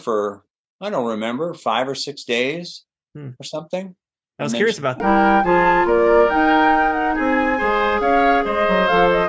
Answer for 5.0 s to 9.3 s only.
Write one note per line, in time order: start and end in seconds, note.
5.00 5.43 G3
5.00 5.43 E4
5.00 5.43 A#4
5.00 5.44 G5
5.43 5.85 F3
5.43 6.29 F4
5.43 5.87 G#4
5.43 5.87 A5
5.85 6.27 A#3
5.85 7.15 A#4
5.85 6.29 D5
6.29 7.57 D#4
6.29 7.18 D#4
6.29 6.92 G5
6.92 7.14 F#5
7.15 7.61 C4
7.15 7.58 G#4
7.15 8.00 G#5
7.57 8.00 G#3
7.57 8.86 G#4
7.57 8.00 C5
8.00 8.43 C#4
8.00 8.44 C#5
8.00 8.43 F5
8.44 8.67 G#3
8.44 9.28 C5
8.44 8.87 D#5
8.68 8.89 F#3
8.87 9.28 F3
8.87 9.28 A4
8.87 9.08 F5
9.11 9.28 D#5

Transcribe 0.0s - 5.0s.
for I don't remember five or six days Hmm. or something. I was curious she- about